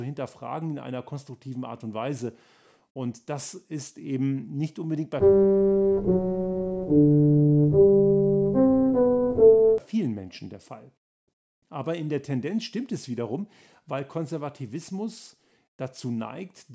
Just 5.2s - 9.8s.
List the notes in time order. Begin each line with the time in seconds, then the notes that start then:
5.20 G3
6.06 F#3
6.88 D3
7.72 G3
8.54 C4
8.93 B3
9.37 A3